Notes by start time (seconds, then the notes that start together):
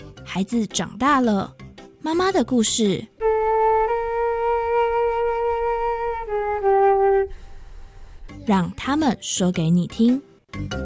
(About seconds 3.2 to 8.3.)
3.20 A4
3.87 A#4
6.26 G#4
6.61 G4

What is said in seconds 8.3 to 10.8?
让他们说给你听。